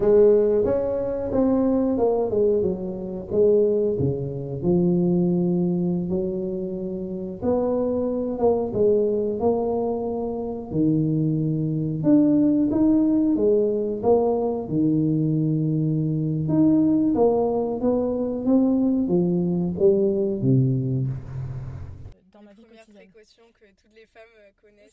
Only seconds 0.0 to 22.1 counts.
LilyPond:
\new Staff \with { instrumentName = "tuba" } { \time 4/4 \tempo 4 = 91 gis4 cis'4 c'4 ais8 gis8 | fis4 gis4 cis4 f4~ | f4~ f16 fis2 b8.~ | b8. ais8 gis4 ais4.~ ais16~ |
ais16 dis2 d'4 dis'8.~ | dis'16 gis4 ais4 dis4.~ dis16~ | dis4 dis'4 ais4 b4 | c'4 f4 g4 c4 | }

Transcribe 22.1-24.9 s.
dans ma vie quotidienne. Les précautions que toutes les femmes connaissent.